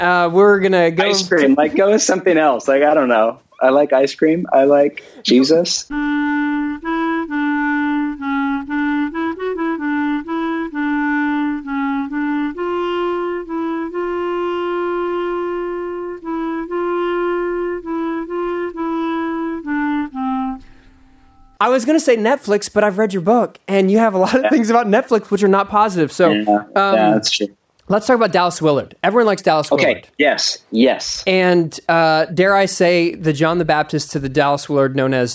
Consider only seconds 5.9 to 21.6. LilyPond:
\new Staff \with { instrumentName = "clarinet" } { \time 4/4 \tempo 4 = 131 d'2 e'4 d'4~ | d'4 cis'4 d'4 e'8 fis'8 | e'8 d'4 e'4 d'4.~ | d'8 cis'4 d'4 f'4.~ |
f'8 e'4 f'2~ f'8~ | f'2~ f'8 e'4 f'8~ | f'2 e'4 f'4 | e'2 d'4 c'4 | }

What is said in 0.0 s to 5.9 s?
Uh, we're gonna go. Ice cream, like go with something else. Like I don't know. I like ice cream. I like Jesus.